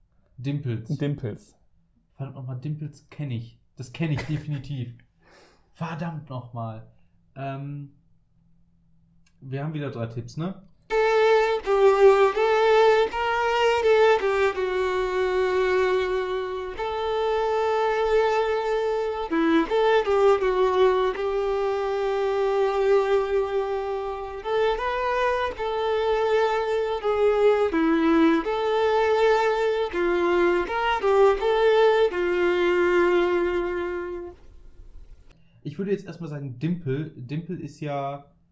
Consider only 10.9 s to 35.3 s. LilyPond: \new Staff \with { instrumentName = "violin" } { \time 4/4 \tempo 4 = 82 a'4 g'4 a'4 ais'4 | a'8 g'8 fis'2. | a'2.~ a'8 e'8 | a'8 g'8 fis'4 g'2~ |
g'2~ g'8 a'8 b'4 | a'2 gis'4 e'4 | a'2 f'4 ais'8 g'8 | a'4 f'2. | }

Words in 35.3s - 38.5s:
Ich würde jetzt erstmal sagen, Dimple. Dimple ist ja